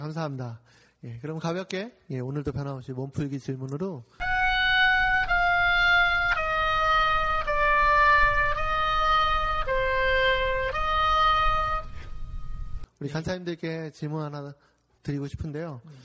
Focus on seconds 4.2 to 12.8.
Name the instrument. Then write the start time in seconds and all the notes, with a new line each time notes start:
oboe
4.20 F#5
5.27 F5
6.35 D#5
7.46 D5
8.55 D#5
9.66 C5
10.73 D#5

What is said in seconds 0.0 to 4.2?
감사합니다. 예, 그럼 가볍게 예, 오늘도 변함없이 몸풀기 질문으로